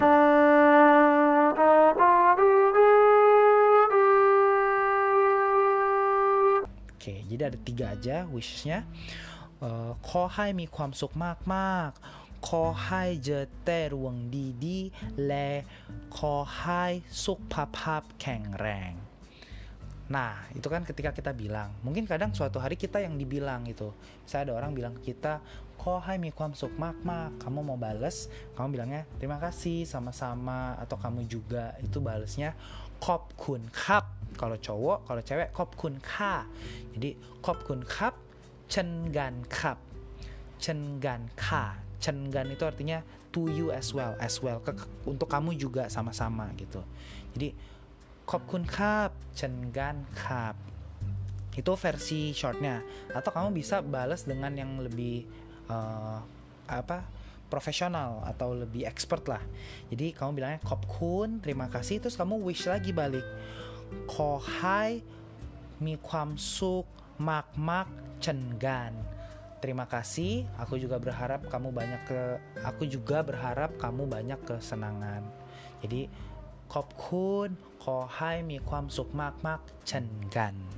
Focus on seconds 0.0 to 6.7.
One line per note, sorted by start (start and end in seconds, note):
0.00 1.55 D4
1.56 1.95 D#4
1.98 2.37 F4
2.37 2.73 G4
2.73 3.90 G#4
3.90 6.62 G4